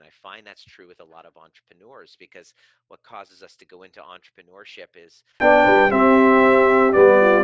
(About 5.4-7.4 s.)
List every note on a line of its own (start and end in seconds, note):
5.40 5.66 B3
5.40 5.90 D4
5.40 5.64 D5
5.40 5.91 G5
5.64 5.91 G3
5.64 5.90 B4
5.90 6.92 C4
5.90 6.94 C4
5.90 7.19 G4
5.90 6.92 E5
6.92 7.44 G3
6.92 7.44 B3
6.92 7.43 D5
7.20 7.44 F4